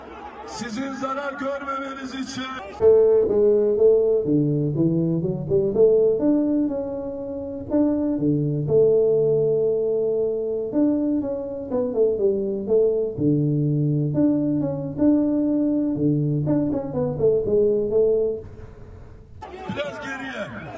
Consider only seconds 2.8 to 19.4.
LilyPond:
\new Staff \with { instrumentName = "tuba" } { \time 4/4 \tempo 4 = 123 a4 gis4 a4 d4 | e4 fis8 g8 a4 d'4 | cis'2 d'4 d4 | a1~ |
a16 d'4 cis'4 b8 a8 g8.~ | g16 a4 d2 d'8.~ | d'16 cis'8. d'2 d4 | d'8 cis'8 b8 a8 gis4 a4 | }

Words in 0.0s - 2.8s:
sizin zarar görmemeniz için